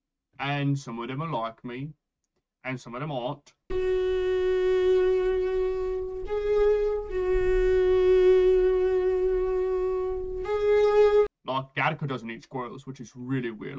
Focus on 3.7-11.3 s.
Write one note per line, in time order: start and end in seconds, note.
3.70 6.23 F#4
6.26 7.09 G#4
7.09 10.45 F#4
10.45 11.27 G#4